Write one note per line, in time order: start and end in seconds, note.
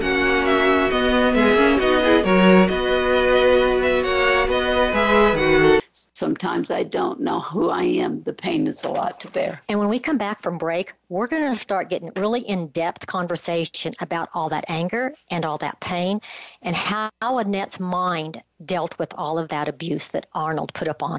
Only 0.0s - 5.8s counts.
0.00 0.90 A#3
0.00 0.90 C#4
0.00 1.35 F#4
0.00 0.45 F#5
0.45 0.90 E5
0.90 1.56 B3
0.90 1.34 B3
0.90 1.34 D#5
1.34 1.53 G#3
1.34 1.77 G#4
1.34 1.79 E5
1.53 1.76 A#3
1.53 1.79 C#4
1.77 2.24 B3
1.77 2.04 D#4
1.77 1.99 F#4
1.77 2.24 D#5
2.04 2.23 E4
2.04 2.24 G#4
2.23 2.68 F#3
2.23 4.91 F#4
2.23 2.68 A#4
2.23 2.67 C#5
2.67 4.04 B3
2.67 4.02 B4
2.67 3.79 D#5
3.82 4.03 E5
4.02 4.47 A#3
4.02 4.47 C#5
4.02 4.48 F#5
4.47 4.92 B3
4.47 5.60 B4
4.47 4.94 D#5
4.92 5.33 G#3
4.92 5.38 G#4
4.92 5.36 E5
5.33 5.78 D#3
5.33 5.80 F#4
5.33 5.80 F#5
5.60 5.80 A4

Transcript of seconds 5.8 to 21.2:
Sometimes I don't know who I am. The pain is a lot to bear. And when we come back from break, we're going to start getting really in depth conversation about all that anger and all that pain and how Annette's mind dealt with all of that abuse that Arnold put up on